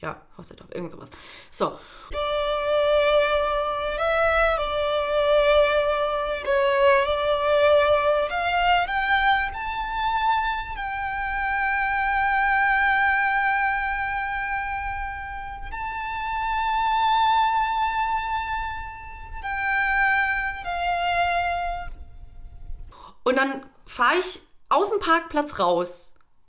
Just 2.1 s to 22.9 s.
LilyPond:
\new Staff \with { instrumentName = "violin" } { \time 4/4 \tempo 4 = 97 d''2. e''4 | d''2. cis''4 | d''2 f''4 g''4 | a''2 g''2~ |
g''1~ | g''2 a''2~ | a''1 | g''2 f''2 | }